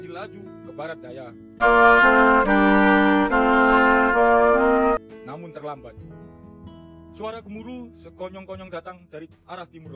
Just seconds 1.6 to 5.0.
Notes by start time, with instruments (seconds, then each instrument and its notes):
1.60 clarinet A#3, bassoon A#3, oboe F4, flute D5
2.01 bassoon A3, clarinet C4, flute C5
2.43 bassoon G3, clarinet D4, oboe G4, flute A#4
3.29 bassoon A3, clarinet C4, oboe F4, flute C5
4.12 clarinet A#3, bassoon A#3, flute D5
4.52 clarinet C4, flute D#5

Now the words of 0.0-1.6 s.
dilaju ke barat daya,